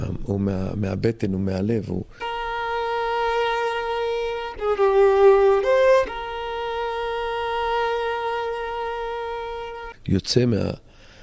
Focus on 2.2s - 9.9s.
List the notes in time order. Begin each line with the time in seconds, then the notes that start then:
2.20 A#4
4.59 G#4
4.77 G4
5.63 C5
6.07 A#4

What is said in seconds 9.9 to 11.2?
יוצא מה...